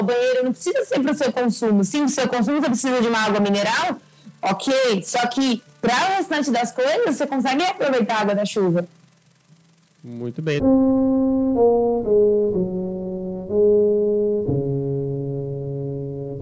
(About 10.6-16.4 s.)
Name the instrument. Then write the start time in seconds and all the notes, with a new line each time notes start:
tuba
10.60 C4
11.55 A#3
12.04 G#3
12.53 F#3
13.49 G#3
14.47 C#3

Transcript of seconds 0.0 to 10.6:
banheiro, não precisa ser para o seu consumo. Sim, o seu consumo você precisa de uma água mineral, ok, só que para o restante das coisas você consegue aproveitar a água da chuva. Muito bem,